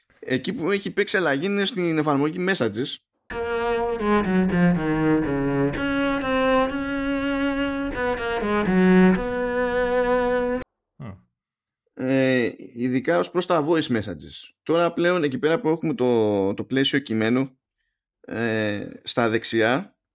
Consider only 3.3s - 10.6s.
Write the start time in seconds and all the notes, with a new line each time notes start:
3.31 A#3
4.00 G#3
4.24 F#3
4.51 F3
4.75 D#3
5.25 C#3
5.76 C#4
6.21 C4
6.69 C#4
7.94 B3
8.17 A#3
8.41 G#3
8.66 F#3
9.15 B3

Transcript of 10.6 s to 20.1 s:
Mm. Ε, ειδικά ως προς τα voice messages. Τώρα πλέον εκεί πέρα που έχουμε το, το πλαίσιο κειμένου ε, στα δεξιά